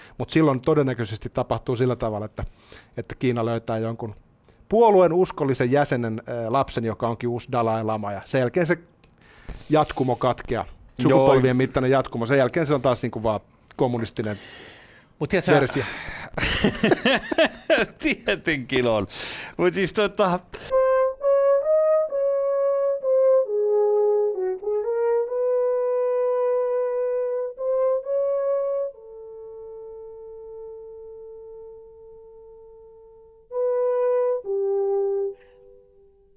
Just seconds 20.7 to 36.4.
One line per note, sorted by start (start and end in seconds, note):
20.70 21.16 C5
21.20 21.62 C#5
21.62 22.07 D#5
22.09 23.00 C#5
23.01 23.45 C5
23.45 24.34 G#4
24.34 24.57 F#4
24.62 24.84 G#4
24.84 25.27 A#4
25.27 27.56 B4
27.57 28.03 C5
28.03 28.93 C#5
28.93 33.51 A4
33.51 34.42 B4
34.44 35.36 G4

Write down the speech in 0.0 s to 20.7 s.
mutta silloin todennäköisesti tapahtuu sillä tavalla, että, että Kiina löytää jonkun puolueen uskollisen jäsenen äh, lapsen, joka onkin uusi Dalai Lama, ja sen jälkeen se jatkumo katkeaa. Sukupolvien mittainen jatkumo. Sen jälkeen se on taas niin kuin vaan kommunistinen Mutta tiedätkö, versio. Tietenkin on. Mutta siis tota,